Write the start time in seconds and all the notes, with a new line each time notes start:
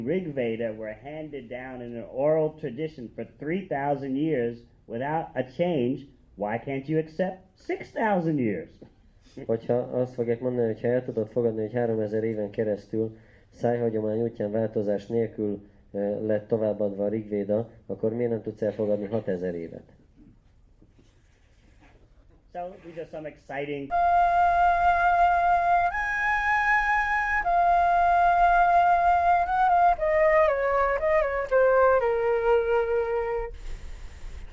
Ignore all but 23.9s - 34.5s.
23.90 F5
25.90 G#5
27.43 F5
29.46 F#5
29.69 F5
29.98 D#5
30.47 C#5
30.99 D#5
31.22 C#5
31.50 C5
32.00 A#4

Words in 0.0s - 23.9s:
Rig Veda were handed down in an oral tradition for 3,000 years without a change, why can't you accept 6,000 years? Hogyha azt fogják mondani, hogy ha el tudod fogadni, hogy 3000 éven keresztül szájhagyomány útján változás nélkül lett továbbadva a Rigvéda, akkor miért nem tudsz elfogadni 6000 évet? So, these are some exciting